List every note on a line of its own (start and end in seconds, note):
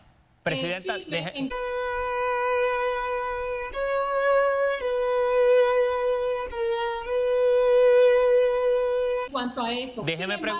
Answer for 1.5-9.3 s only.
1.50 3.71 B4
3.73 4.80 C#5
4.80 6.47 B4
6.50 7.06 A#4
7.06 9.28 B4